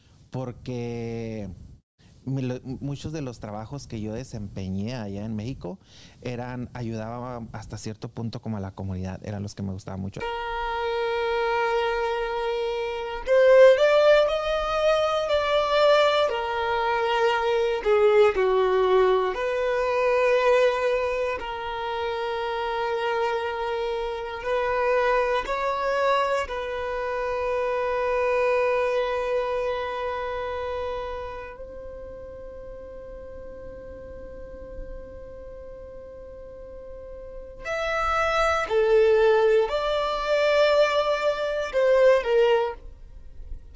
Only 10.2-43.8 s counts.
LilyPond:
\new Staff \with { instrumentName = "violin" } { \time 4/4 \tempo 4 = 59 ais'2. c''8 d''8 | dis''4 d''4 ais'4. gis'8 | fis'4 b'2 ais'4~ | ais'2 b'4 cis''4 |
b'1~ | b'4 c''2.~ | c''2. e''4 | a'4 d''2 c''8 ais'8 | }